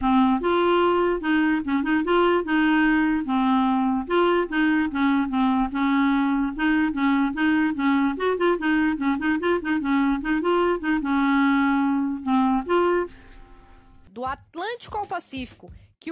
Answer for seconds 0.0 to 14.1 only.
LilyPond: \new Staff \with { instrumentName = "clarinet" } { \time 4/4 \tempo 4 = 147 c'4 f'2 dis'4 | cis'8 dis'8 f'4 dis'2 | c'2 f'4 dis'4 | cis'4 c'4 cis'2 |
dis'4 cis'4 dis'4 cis'4 | fis'8 f'8 dis'4 cis'8 dis'8 f'8 dis'8 | cis'4 dis'8 f'4 dis'8 cis'4~ | cis'2 c'4 f'4 | }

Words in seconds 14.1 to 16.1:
do Atlântico ao Pacífico, que